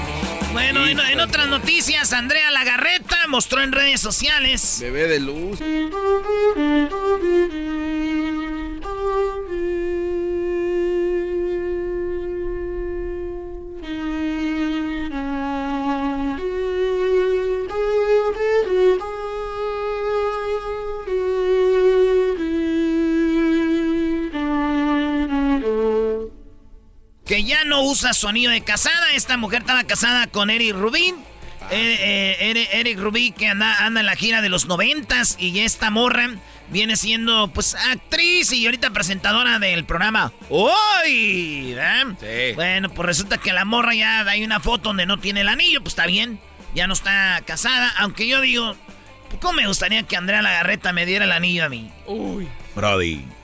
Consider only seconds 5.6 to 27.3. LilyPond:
\new Staff \with { instrumentName = "viola" } { \time 4/4 \tempo 4 = 93 dis'8 g'8 gis'8 d'8 g'8 f'8 dis'4~ | dis'4 g'4 f'2~ | f'1~ | f'8. dis'2 cis'4~ cis'16~ |
cis'8. fis'2 gis'4 a'16~ | a'16 fis'8 gis'2.~ gis'16 | fis'2 e'2~ | e'4 d'4. cis'8 a4 | }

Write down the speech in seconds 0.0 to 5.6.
Bueno, en, en otras noticias, Andrea Lagarreta mostró en redes sociales Bebé de luz.